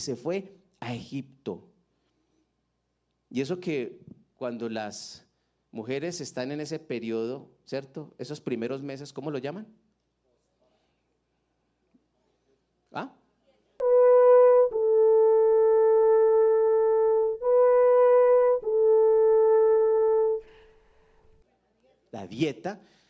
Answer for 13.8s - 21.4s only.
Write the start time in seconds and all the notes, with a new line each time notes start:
13.80 B4
14.71 A4
17.41 B4
18.62 A4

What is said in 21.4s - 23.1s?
La dieta,